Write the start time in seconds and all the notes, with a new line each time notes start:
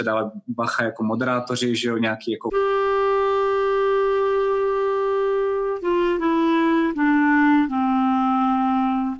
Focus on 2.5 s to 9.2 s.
2.51 G4
5.82 F4
6.19 E4
6.94 D4
7.68 C4